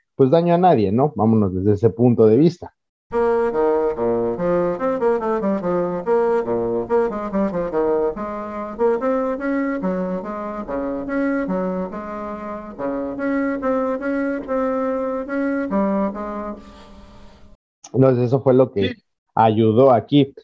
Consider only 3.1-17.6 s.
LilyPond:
\new Staff \with { instrumentName = "bassoon" } { \time 4/4 \tempo 4 = 143 ais4 dis4 ais,4 f4 | c'8 ais8 a8 g8 f4 ais4 | ais,4 ais8 gis8 g8 f8 dis4 | gis4. ais8 c'4 cis'4 |
fis4 gis4 cis4 cis'4 | fis4 gis2 cis4 | cis'4 c'4 cis'4 c'4~ | c'4 cis'4 g4 gis4 | }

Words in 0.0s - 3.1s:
pues daño a nadie, ¿no? Vámonos desde ese punto de vista.